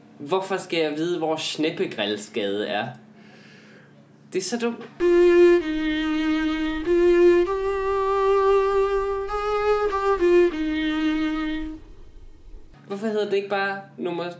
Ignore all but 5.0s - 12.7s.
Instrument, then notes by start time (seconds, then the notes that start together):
viola
5.00 F4
5.60 D#4
6.85 F4
7.46 G4
9.28 G#4
9.90 G4
10.19 F4
10.52 D#4